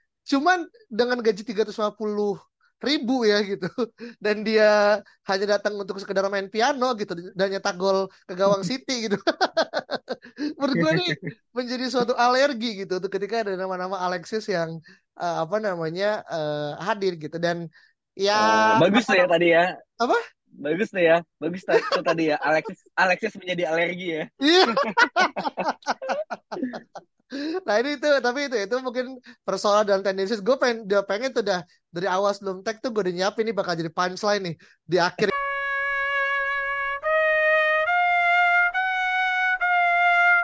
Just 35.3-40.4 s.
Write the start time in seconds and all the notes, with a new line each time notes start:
35.30 C#5
37.02 D#5
37.86 F5
38.73 F#5
39.60 F5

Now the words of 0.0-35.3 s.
cuman dengan gaji 350 ribu ya gitu. Dan dia hanya datang untuk sekedar main piano gitu. Dan nyetak gol ke gawang City gitu. Menurut gue nih menjadi suatu alergi gitu. Tuh ketika ada nama-nama Alexis yang uh, apa namanya uh, hadir gitu. Dan ya oh, bagus ya tadi ya. apa? Bagus tuh ya. Bagus tuh tadi ya. Alexis Alexis menjadi alergi ya. Iya. Nah ini itu tapi itu itu mungkin persoalan dan tendensi. Gue pengen dia pengen tuh dah dari awal sebelum tag tuh gue udah nyiapin ini bakal jadi punchline nih di akhir